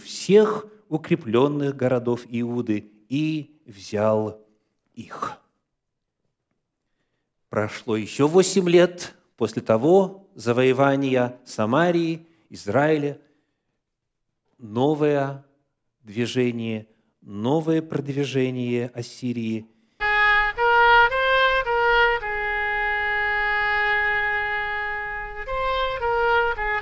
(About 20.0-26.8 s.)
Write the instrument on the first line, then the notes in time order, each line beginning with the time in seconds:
oboe
20.00 G#4
20.57 A#4
21.10 C5
21.65 A#4
22.21 G#4
25.46 C5
26.00 A#4
26.56 G#4